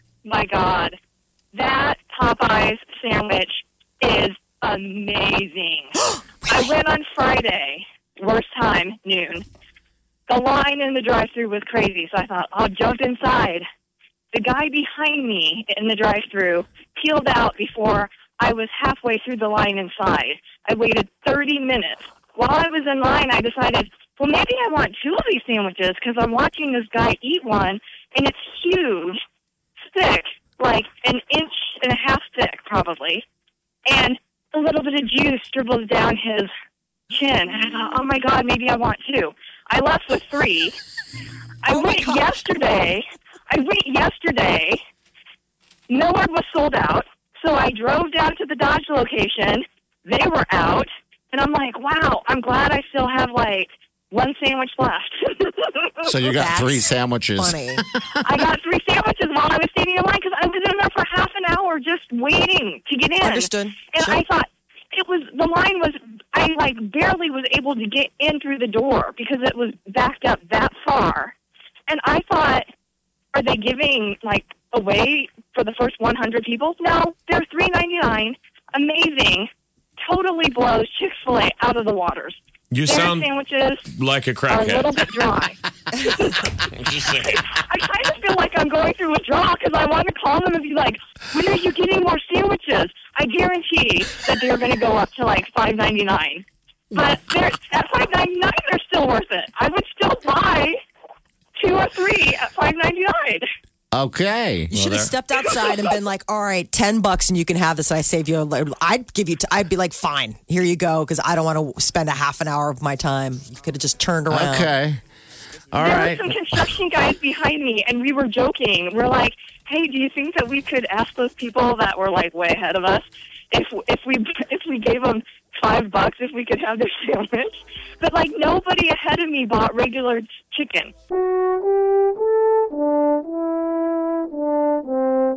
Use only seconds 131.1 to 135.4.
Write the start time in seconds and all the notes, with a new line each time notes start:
131.10 F#4
131.62 G4
132.16 A4
132.70 D4
133.23 E4
134.31 D4
134.83 C4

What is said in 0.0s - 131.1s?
my God. That Popeyes sandwich is amazing. I went on Friday, worst time, noon. The line in the drive through was crazy, so I thought, I'll jump inside. The guy behind me in the drive through peeled out before I was halfway through the line inside. I waited 30 minutes. While I was in line, I decided, well, maybe I want two of these sandwiches because I'm watching this guy eat one, and it's huge, thick, like an inch and a half thick, probably, and a little bit of juice dribbles down his chin. And I thought, oh my God, maybe I want two. I left with three. I Oh went yesterday. I went yesterday. No one was sold out. So I drove down to the Dodge location. They were out. And I'm like, wow, I'm glad I still have like one sandwich left. so you got That's three sandwiches. Funny. I got three sandwiches while I was standing in line because I was in there for half an hour just waiting to get in. Understood. And Sure. I thought it was the line was I like barely was able to get in through the door because it was backed up that far. And I thought, are they giving like away for the first 100 people? No, they're 3.99. Amazing. Totally blows Chick Fil A out of the waters. You Their sound sandwiches like a are a little bit dry. I'm just saying. I kind of feel like I'm going through withdrawal because I want to call them and be like, "When are you getting more sandwiches?" I guarantee that they're going to go up to like five ninety nine. But they're at five ninety nine, they're still worth it. I would still buy two or three at five ninety nine. Okay. You should have stepped outside and been like, "All right, ten bucks, and you can have this." And I save you. a- I'd give you. T- I'd be like, "Fine, here you go," because I don't want to spend a half an hour of my time. You could have just turned around. Okay. All there right. were some construction guys behind me, and we were joking. We're like, "Hey, do you think that we could ask those people that were like way ahead of us if if we if we gave them five bucks if we could have their sandwich?" But like nobody ahead of me bought regular chicken.